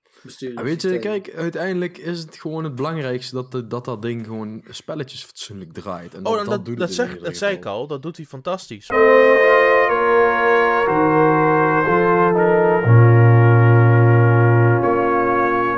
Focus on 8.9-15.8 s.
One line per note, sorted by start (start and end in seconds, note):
8.90 9.89 A3
8.90 9.39 C4
8.90 9.88 C5
8.90 9.89 D#5
9.40 10.85 F4
9.88 10.87 A#3
9.88 11.85 A#4
9.88 10.87 C#5
10.85 11.85 D#3
10.85 11.83 F#4
10.85 12.35 C5
11.85 12.84 F3
11.85 12.33 F4
11.85 12.83 A4
12.33 12.82 D#4
12.33 14.82 A#4
12.84 14.81 A#2
12.84 15.78 C#4
12.84 15.78 F4
14.82 15.78 A#3
14.82 15.78 C#5